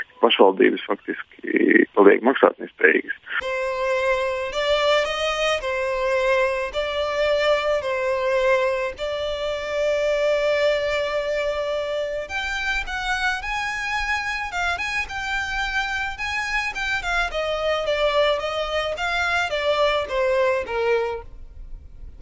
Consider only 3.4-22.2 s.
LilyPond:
\new Staff \with { instrumentName = "violin" } { \time 4/4 \tempo 4 = 108 c''2 d''4 dis''4 | c''2 d''2 | c''2 d''2~ | d''1 |
g''4 fis''4 gis''2 | f''8 gis''8 g''2 gis''4 | g''8 f''8 dis''4 d''4 dis''4 | f''4 d''4 c''4 ais'4 | }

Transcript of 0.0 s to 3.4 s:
pašvaldības faktiski paliek maksātnespējīgas.